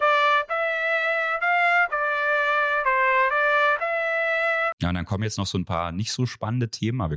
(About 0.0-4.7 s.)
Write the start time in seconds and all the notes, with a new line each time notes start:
0.00 D5
0.49 E5
1.40 F5
1.90 D5
2.85 C5
3.30 D5
3.79 E5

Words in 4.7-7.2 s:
Ja, und dann kommen jetzt noch so ein paar nicht so spannende Themen, aber wir